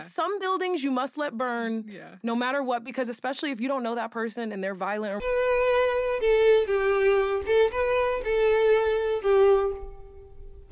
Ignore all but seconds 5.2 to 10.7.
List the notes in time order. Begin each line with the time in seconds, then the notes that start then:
5.20 B4
6.20 A4
6.67 G4
7.46 A4
7.71 B4
8.24 A4
9.21 G4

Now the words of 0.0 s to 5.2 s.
But some buildings you must let burn, Yeah. no matter what, because especially if you don't know that person and they're violent or